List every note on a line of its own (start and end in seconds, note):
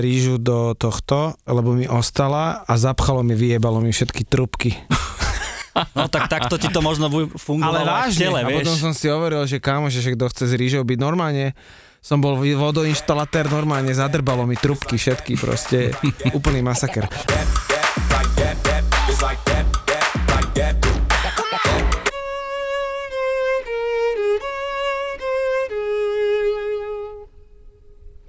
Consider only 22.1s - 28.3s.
22.10 23.10 C#5
23.10 23.62 C5
23.65 24.16 A#4
24.16 24.40 G#4
24.40 25.18 C#5
25.19 25.69 C5
25.69 27.24 G#4